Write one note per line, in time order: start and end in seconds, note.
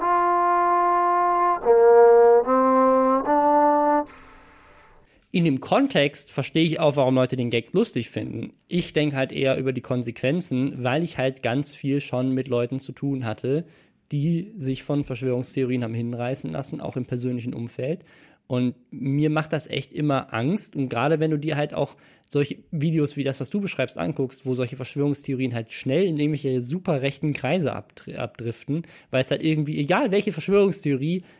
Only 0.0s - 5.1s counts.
0.00 1.60 F4
1.64 2.44 A#3
2.44 3.24 C4
3.25 4.05 D4